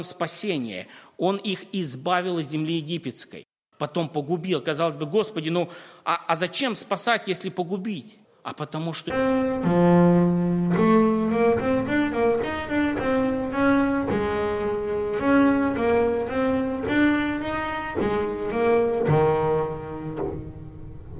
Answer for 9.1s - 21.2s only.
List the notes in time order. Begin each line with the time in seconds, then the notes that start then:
9.10 C4
9.64 F3
10.77 A3
11.31 A#3
11.59 C4
11.87 D4
12.12 A#3
12.44 D#4
12.69 D4
12.99 C4
13.52 C#4
14.10 G#3
15.20 C#4
15.76 A#3
16.28 C4
16.88 D4
17.41 D#4
18.00 G#3
18.51 A#3
19.07 D#3